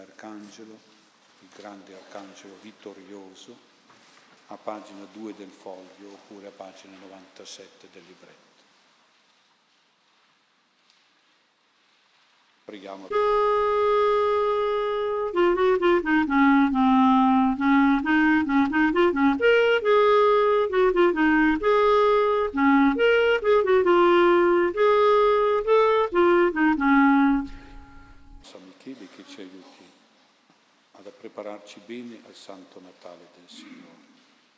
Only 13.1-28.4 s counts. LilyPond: \new Staff \with { instrumentName = "clarinet" } { \time 4/4 \tempo 4 = 134 gis'1~ | gis'4 f'8 fis'8 f'8 dis'8 cis'4 | c'2 cis'4 dis'4 | cis'8 dis'8 f'8 cis'8 ais'4 gis'4~ |
gis'4 fis'8 f'8 dis'4 gis'4~ | gis'4 cis'4 ais'4 gis'8 fis'8 | f'2 gis'2 | a'4 f'4 dis'8 cis'4. | }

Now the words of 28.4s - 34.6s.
San Michele che ci aiuti ad prepararci bene al Santo Natale del Signore.